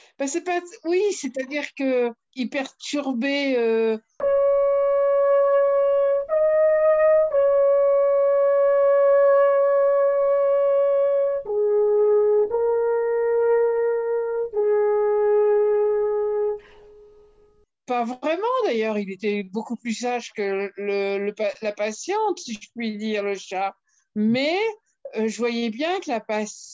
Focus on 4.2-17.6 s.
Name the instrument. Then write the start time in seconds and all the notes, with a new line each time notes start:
horn
4.20 C#5
6.28 D#5
7.31 C#5
11.45 G#4
12.50 A#4
14.52 G#4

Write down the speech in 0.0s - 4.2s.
Ben, pas... Oui, c'est-à-dire que il perturbait, euh,